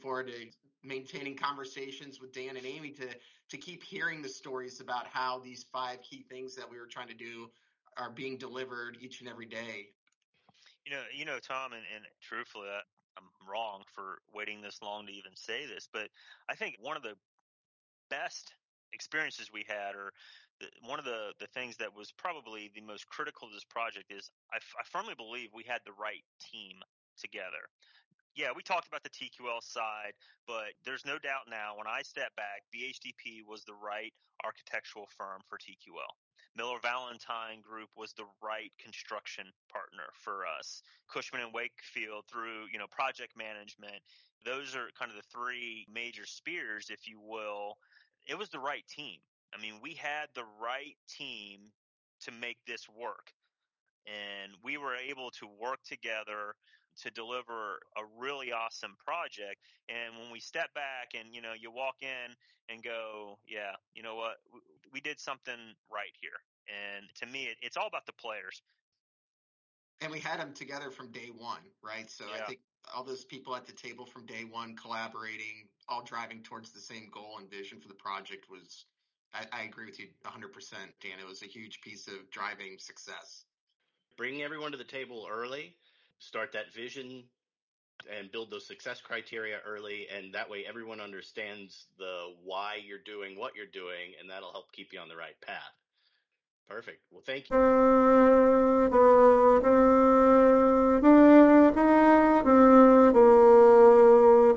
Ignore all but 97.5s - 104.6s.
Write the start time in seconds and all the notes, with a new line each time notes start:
97.51 C4
98.90 B3
99.61 C4
101.01 D4
101.75 D#4
102.44 C4
103.13 A#3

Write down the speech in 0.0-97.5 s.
forward to maintaining conversations with Dan and Amy to to keep hearing the stories about how these five key things that we were trying to do are being delivered each and every day. You know, you know, Tom, and, and truthfully, I'm wrong for waiting this long to even say this, but I think one of the best experiences we had or the, one of the, the things that was probably the most critical to this project is I, f- I firmly believe we had the right team together. Yeah, we talked about the TQL side, but there's no doubt now when I step back, BHDP was the right architectural firm for TQL. Miller Valentine Group was the right construction partner for us. Cushman and Wakefield through, you know, project management. Those are kind of the three major spears, if you will, it was the right team. I mean, we had the right team to make this work. And we were able to work together to deliver a really awesome project. And when we step back and, you know, you walk in and go, yeah, you know what, we did something right here. And to me, it, it's all about the players. And we had them together from day one, right? So yeah. I think all those people at the table from day one collaborating, all driving towards the same goal and vision for the project was, I, I agree with you 100%, Dan. It was a huge piece of driving success. Bringing everyone to the table early, start that vision and build those success criteria early and that way everyone understands the why you're doing what you're doing and that'll help keep you on the right path perfect well thank